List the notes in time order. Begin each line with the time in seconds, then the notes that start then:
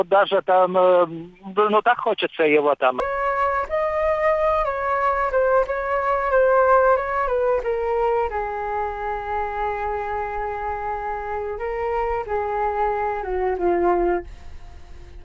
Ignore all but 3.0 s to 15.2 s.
3.00 C#5
3.69 D#5
4.65 C#5
5.32 C5
5.66 C#5
6.31 C5
6.96 C#5
7.27 B4
7.63 A#4
8.29 G#4
11.58 A#4
12.26 G#4
13.23 F#4
13.58 F4